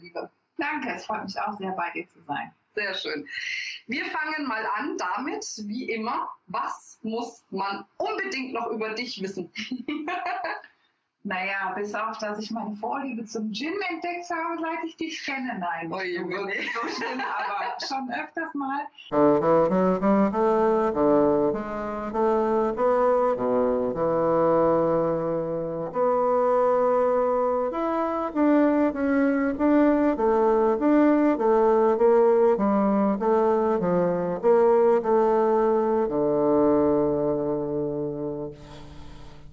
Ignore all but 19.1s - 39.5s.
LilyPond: \new Staff \with { instrumentName = "bassoon" } { \time 4/4 \tempo 4 = 99 d8 e8 fis8 g8 a4 d4 | gis4 a4 b4 b,4 | e2.~ e16 b8.~ | b2~ b16 e'4 d'8.~ |
d'16 cis'4 d'4 a4 d'8.~ | d'16 a4 ais4 g4 a8.~ | a16 f4 ais4 a4.~ a16 | d1 | }